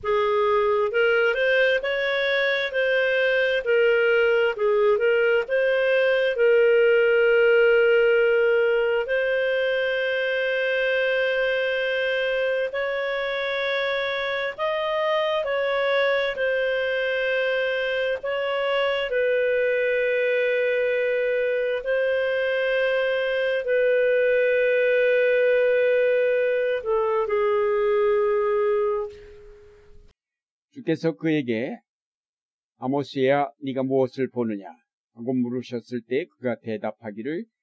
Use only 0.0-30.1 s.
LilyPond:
\new Staff \with { instrumentName = "clarinet" } { \time 4/4 \tempo 4 = 66 gis'4 ais'8 c''8 cis''4 c''4 | ais'4 gis'8 ais'8 c''4 ais'4~ | ais'2 c''2~ | c''2 cis''2 |
dis''4 cis''4 c''2 | cis''4 b'2. | c''2 b'2~ | b'4. a'8 gis'2 | }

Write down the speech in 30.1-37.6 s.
주께서 그에게 아모스야 네가 무엇을 보느냐 하고 물으셨을 때 그가 대답하기를